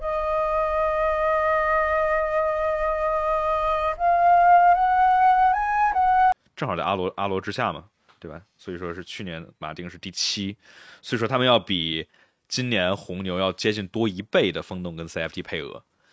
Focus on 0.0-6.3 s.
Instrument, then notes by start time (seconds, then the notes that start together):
flute
0.00 D#5
3.97 F5
4.74 F#5
5.53 G#5
5.93 F#5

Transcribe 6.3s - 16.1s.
正好在阿罗阿罗之下嘛，对吧？所以说是去年马丁是第七，所以说他们要比 今年红牛要接近多一倍的风洞跟 CFT 配额，